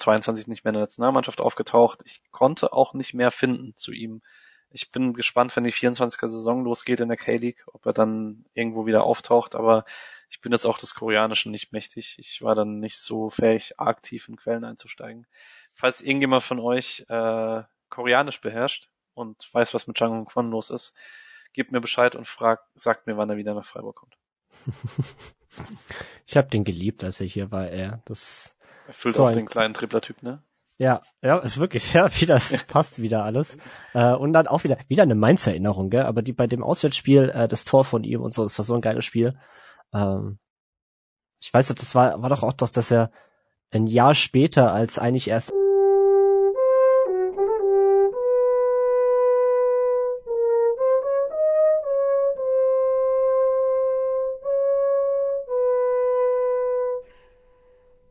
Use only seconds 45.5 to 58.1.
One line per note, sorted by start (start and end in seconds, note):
45.50 46.54 G4
46.54 47.06 C5
47.06 47.32 F#4
47.36 47.47 G4
47.47 47.59 A4
47.59 48.11 G4
48.12 50.23 B4
50.26 50.77 A#4
50.77 51.02 C5
51.02 51.28 C#5
51.30 51.83 D#5
51.83 52.35 C#5
52.36 54.42 C5
54.42 55.47 C#5
55.47 57.05 B4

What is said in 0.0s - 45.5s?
22 nicht mehr in der Nationalmannschaft aufgetaucht. Ich konnte auch nicht mehr finden zu ihm. Ich bin gespannt, wenn die 24er Saison losgeht in der K-League, ob er dann irgendwo wieder auftaucht, aber ich bin jetzt auch des Koreanischen nicht mächtig. Ich war dann nicht so fähig, tief in Quellen einzusteigen. Falls irgendjemand von euch äh, Koreanisch beherrscht und weiß, was mit Jang Kwon los ist, gebt mir Bescheid und fragt, sagt mir, wann er wieder nach Freiburg kommt. ich habe den geliebt, als er hier war, er. Das Erfüllt so auch den kleinen Tripler-Typ, ne? Ja, ja, ist wirklich, ja, wie das passt wieder alles. Äh, und dann auch wieder, wieder eine Mainz-Erinnerung, gell? Aber die bei dem Auswärtsspiel, äh, das Tor von ihm und so, das war so ein geiles Spiel. Ähm, ich weiß nicht, das war, war doch auch doch, dass er ein Jahr später, als eigentlich erst